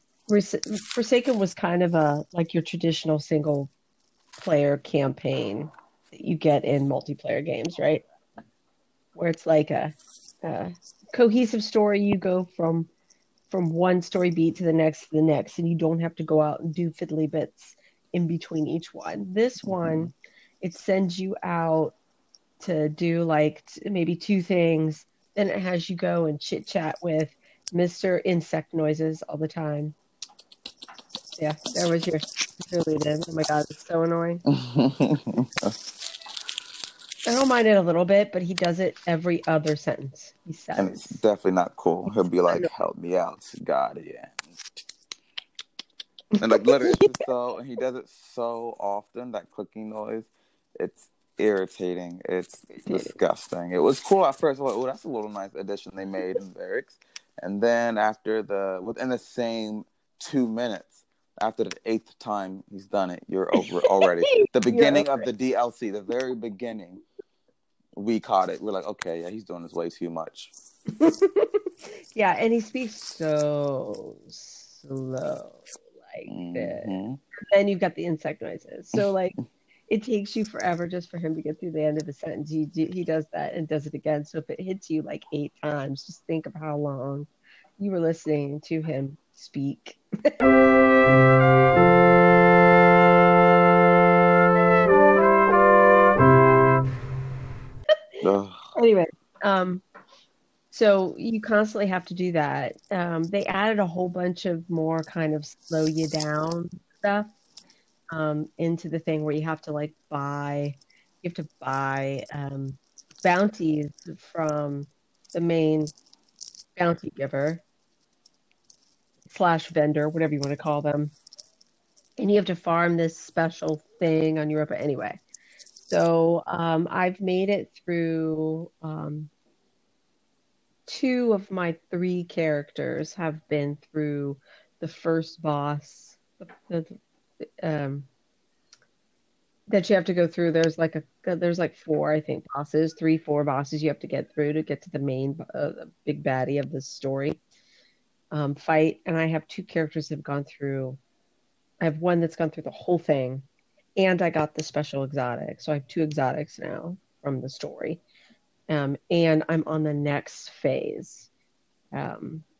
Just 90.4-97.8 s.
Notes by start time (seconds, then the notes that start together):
90.40 C4 G4 C5 E5
91.06 C3
91.40 F5
91.74 F3 A4
94.54 E5
94.84 G3 D4 D5
95.15 E4
95.21 C5
95.50 F4 B4 D5
96.16 C3 E4 G4 C5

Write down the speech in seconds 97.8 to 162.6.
Ugh. Anyway, um, so you constantly have to do that. Um, they added a whole bunch of more kind of slow you down stuff um, into the thing where you have to like buy, you have to buy um, bounties from the main bounty giver slash vendor, whatever you want to call them, and you have to farm this special thing on Europa anyway. So um, I've made it through. Um, two of my three characters have been through the first boss. The, the, um, that you have to go through. There's like a there's like four I think bosses, three four bosses you have to get through to get to the main uh, big baddie of the story um, fight. And I have two characters that have gone through. I have one that's gone through the whole thing, and I got the special exotic. So I have two exotics now from the story. Um, and I'm on the next phase um,